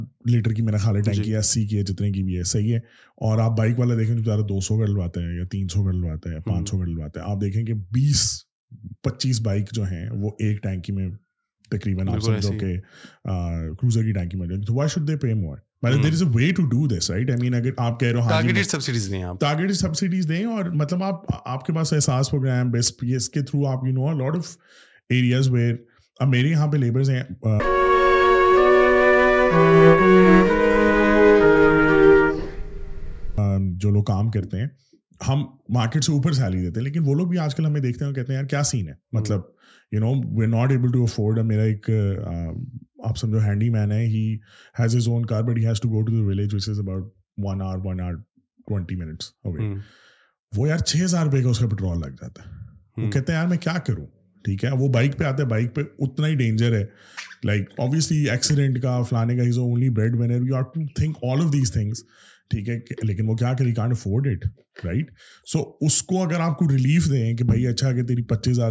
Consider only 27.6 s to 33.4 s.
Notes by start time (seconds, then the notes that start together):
27.60 A#3 F#4 C#5
28.55 B3 D5
29.01 B4
29.50 E3 G4 C#5
29.99 F#3 F#4 A#4
30.25 E4
30.45 G#3 D#4 B4
30.95 G#4
31.40 D#3 A#4
31.87 G4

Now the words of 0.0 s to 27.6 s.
لیٹر کی میرا خیال ہے ٹینکی ہے اسی کی ہے جتنے کی بھی ہے صحیح ہے۔ اور آپ بائک والا دیکھیں تو زیادہ دو سو کا ڈلواتا ہے یا تین سو کا ڈلواتا ہے پانچ سو کا ڈلواتا ہے آپ دیکھیں کہ بیس پچیس بائک جو ہیں وہ ایک ٹینکی میں تقریباً آپ سمجھو کہ کروزر کی ٹینکی میں تو why should they pay more there is a way to do this right I mean اگر آپ کہہ رہے ہو ٹارگیٹڈ سبسڈیز دیں آپ۔ ٹارگیٹڈ سبسڈیز دیں اور مطلب آپ آپ کے پاس احساس پروگرام بیسٹ پی ایس کے تھرو آپ you know lot of areas where اب میرے یہاں پہ لیبرز ہیں